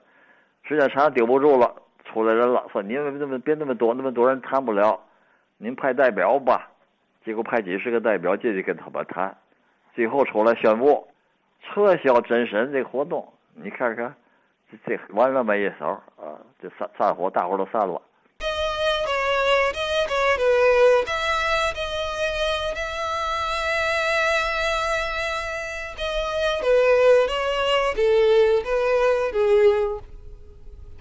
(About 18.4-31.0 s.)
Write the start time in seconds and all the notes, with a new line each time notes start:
18.40 D#5
19.06 C#5
19.73 D#5
20.08 C#5
20.37 B4
21.06 E5
21.74 D#5
22.75 E5
25.97 D#5
26.62 B4
27.27 C#5
27.95 A4
28.64 B4
29.32 G#4